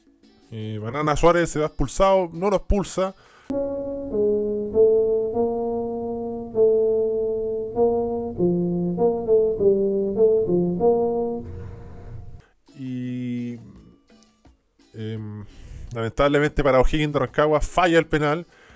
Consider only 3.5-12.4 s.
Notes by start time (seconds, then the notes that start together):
3.50 C#4
4.11 G#3
4.73 A3
5.33 A#3
6.54 A3
7.75 A#3
8.38 F3
8.97 A#3
9.26 A3
9.59 G3
10.16 A3
10.47 F3
10.79 A#3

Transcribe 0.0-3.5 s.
eh, Banana Suárez se va expulsado, no lo expulsa.